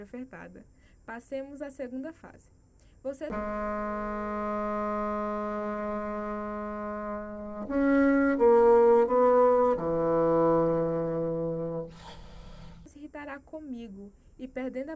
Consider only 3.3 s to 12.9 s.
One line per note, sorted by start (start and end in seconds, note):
3.30 7.66 G#3
7.67 8.37 C#4
8.38 9.07 A#3
9.07 9.76 B3
9.77 11.86 E3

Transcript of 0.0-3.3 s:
ofertada. Passemos à segunda fase. Você